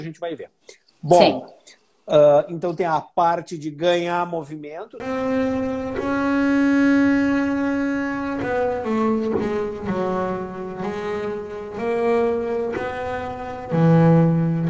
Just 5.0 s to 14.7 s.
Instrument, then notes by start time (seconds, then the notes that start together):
double bass
5.00 C4
5.98 C#4
8.42 B3
8.84 A3
9.39 G#3
9.87 F#3
10.82 G#3
11.77 A#3
12.76 B3
13.72 E3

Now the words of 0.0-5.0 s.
gente vai ver. Bom, uh, então tem a parte de ganhar movimento,